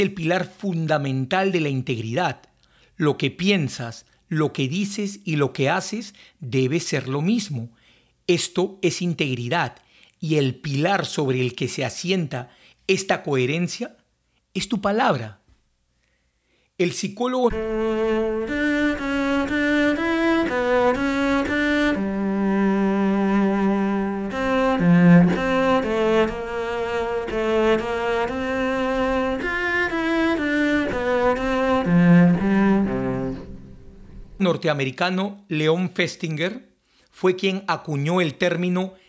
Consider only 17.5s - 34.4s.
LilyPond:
\new Staff \with { instrumentName = "cello" } { \time 4/4 \tempo 4 = 121 a2 d'4 cis'4 | d'4 e'4 b4 cis'4 | d'4 g2.~ | g4.~ g16 c'4 f4 c'16~ |
c'8. a4 ais2 a16~ | a8. ais4 c'2~ c'16 | f'4 e'4 d'4 b4 | c'4 f4 g4 c4 | }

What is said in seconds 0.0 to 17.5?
el pilar fundamental de la integridad. Lo que piensas, lo que dices y lo que haces debe ser lo mismo. Esto es integridad y el pilar sobre el que se asienta esta coherencia es tu palabra. El psicólogo